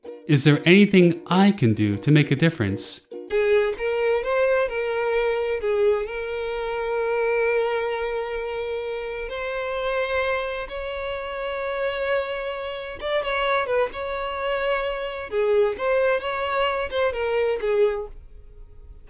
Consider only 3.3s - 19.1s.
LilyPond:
\new Staff \with { instrumentName = "violin" } { \time 4/4 \tempo 4 = 130 gis'4 ais'4 c''4 ais'4~ | ais'4 gis'4 ais'2~ | ais'1~ | ais'4 c''2. |
cis''1~ | cis''4 d''8 cis''4 b'8 cis''4~ | cis''2 gis'4 c''4 | cis''4. c''8 ais'4 gis'4 | }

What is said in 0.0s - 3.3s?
Is there anything I can do to make a difference?